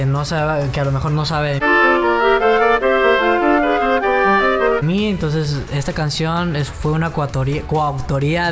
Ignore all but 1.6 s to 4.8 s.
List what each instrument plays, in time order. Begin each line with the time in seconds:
1.60 bassoon D4, clarinet F4, oboe A4, flute D5
1.81 bassoon C4
2.01 bassoon A#3, oboe A#4
2.19 clarinet G4, flute E5
2.38 bassoon A3, clarinet A4, oboe C5, flute F5
2.58 bassoon A#3, oboe D5
2.80 bassoon C4, clarinet G4, oboe C5, flute E5
3.02 bassoon A#3
3.17 bassoon A3, clarinet F4, flute F5
3.40 bassoon D4, oboe A4
3.62 clarinet G#4, oboe B4
3.80 bassoon C4, oboe C5
4.00 bassoon B3, clarinet G4, oboe D5, flute G5
4.23 bassoon G3
4.39 bassoon C4, flute D#5
4.59 bassoon A#3, oboe C5
4.70 oboe A#4